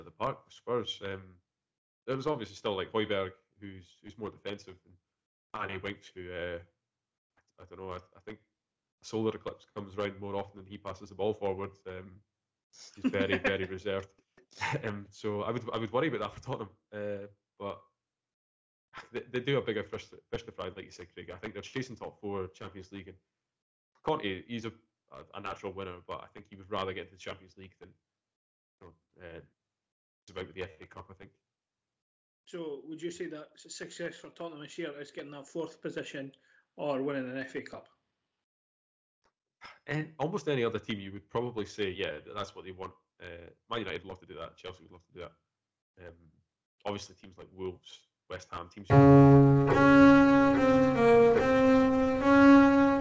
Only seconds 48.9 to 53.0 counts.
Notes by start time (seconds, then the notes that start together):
48.90 C#3
49.73 C#4
50.56 C4
50.95 A#3
51.39 C4
52.21 C#4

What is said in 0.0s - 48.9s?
the park for Spurs. Um, there's obviously still like Højbjerg, who's who's more defensive, and Danny Winks, who uh, I, I, don't know. I, I, think a solar eclipse comes around more often than he passes the ball forward. Um, he's very very reserved. um, so I would I would worry about that for Tottenham, uh, but. They, they do a bigger fish to, fish to fry, like you said, Craig. I think they're chasing top four Champions League, and Conte, he's a, a natural winner, but I think he would rather get to the Champions League than you know, uh, it's about the FA Cup, I think. So, would you say that success for Tottenham this year is getting that fourth position or winning an FA Cup? And almost any other team, you would probably say, yeah, that's what they want. Uh, Man United would love to do that. Chelsea would love to do that. Um, obviously, teams like Wolves, West Ham, teams